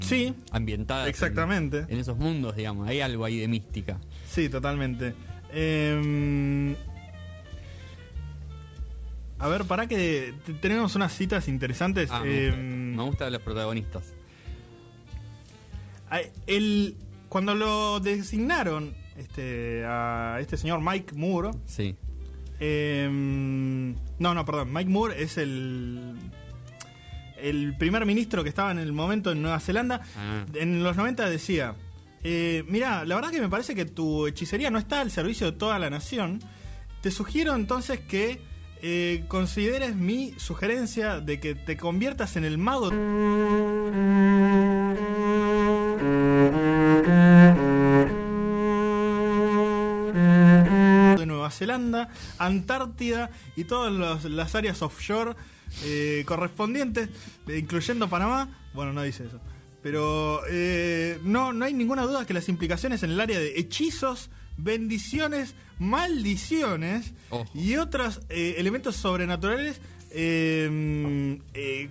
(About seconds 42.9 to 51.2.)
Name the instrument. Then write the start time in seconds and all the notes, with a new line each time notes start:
cello
42.90 G#3
43.92 G3
44.95 G#3
46.00 C#3
46.52 D#3
47.06 F3
47.55 C#3
48.07 G#3
50.13 F3
50.68 G3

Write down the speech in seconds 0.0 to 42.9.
Sí, ambientadas en- exactamente. En, esos mundos, digamos. Hay algo ahí de mística. Sí, totalmente. A ver, para que tenemos unas citas interesantes. Ah, Eh, me, gusta, gustan los protagonistas. El, cuando lo designaron este, a este señor Mike Moore, Sí. eh, no, no, perdón, Mike Moore es el, el primer ministro que estaba en el momento en Nueva Zelanda. Ah. En los 90 decía, eh, mira, la verdad que me parece que tu hechicería no está al servicio de toda la nación. Te sugiero entonces que eh, consideres mi sugerencia de que te conviertas en el mago